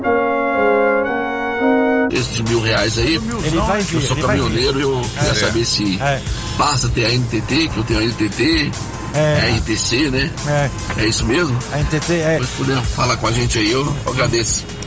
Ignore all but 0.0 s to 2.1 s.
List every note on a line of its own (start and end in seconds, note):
0.00 0.55 A#3
0.00 1.58 C#4
0.00 0.54 C#5
0.00 1.04 F5
0.54 1.07 G#3
0.54 1.06 C5
1.04 1.59 A#3
1.04 2.10 A#4
1.04 2.09 F#5
1.59 2.10 C4
1.59 2.10 D#4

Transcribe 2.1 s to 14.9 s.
Esses de mil reais aí? Ele vai vir, Eu sou caminhoneiro e eu queria É. saber se É. basta ter a NTT, que eu tenho a NTT. É. a NTC, né? É. É isso mesmo? A NTT é. Se puder falar com a gente aí, eu agradeço.